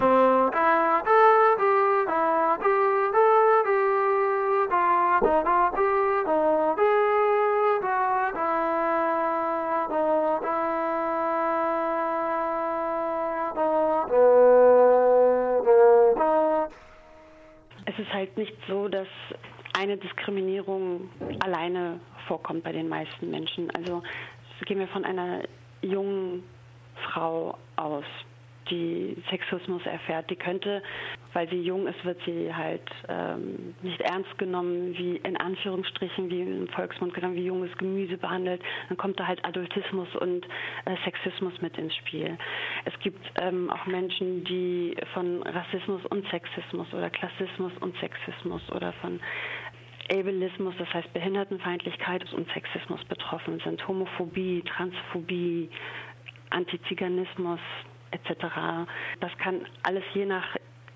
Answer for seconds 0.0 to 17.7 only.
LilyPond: \new Staff \with { instrumentName = "trombone" } { \time 4/4 \tempo 4 = 115 c'4 e'4 a'4 g'4 | e'4 g'4 a'4 g'4~ | g'4 f'4 dis'8 f'8 g'4 | dis'4 gis'2 fis'4 |
e'2. dis'4 | e'1~ | e'2 dis'4 b4~ | b2 ais4 dis'4 | }